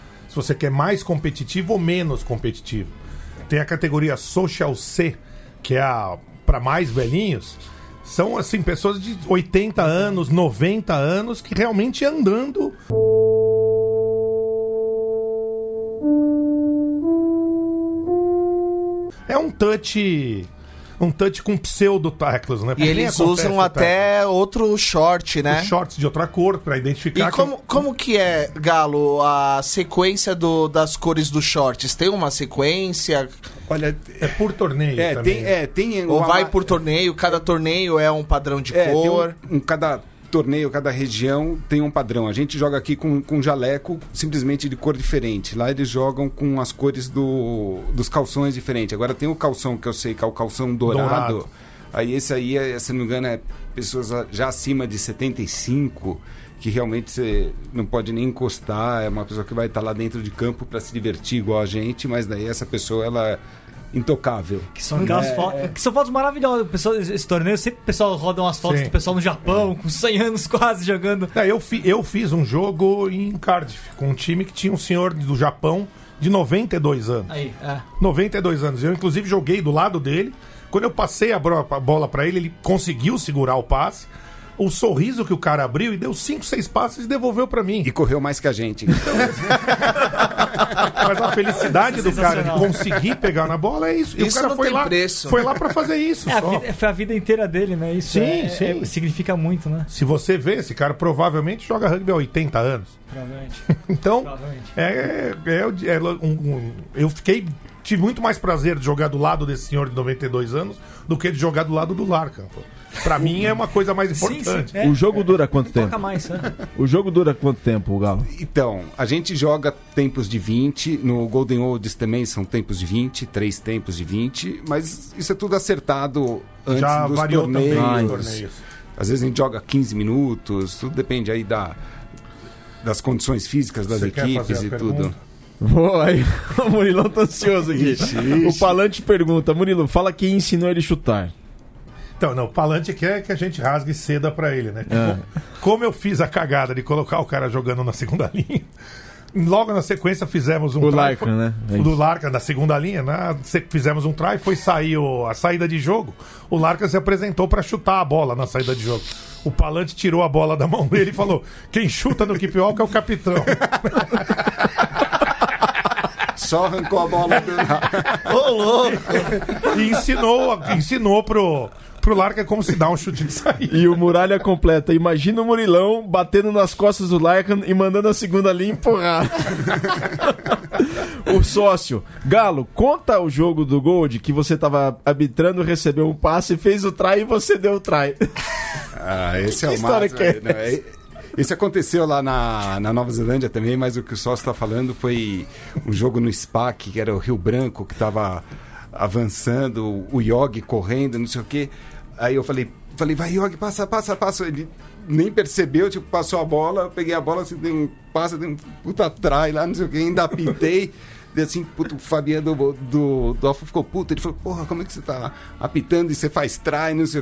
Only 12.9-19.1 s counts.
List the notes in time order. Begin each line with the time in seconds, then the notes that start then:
12.90 A3
16.00 D4
17.01 E4
18.06 F4